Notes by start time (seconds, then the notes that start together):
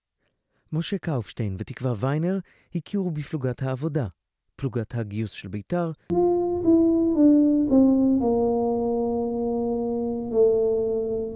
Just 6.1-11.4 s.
6.10 F4
6.64 E4
7.14 D4
7.69 C4
8.20 A#3
10.31 A3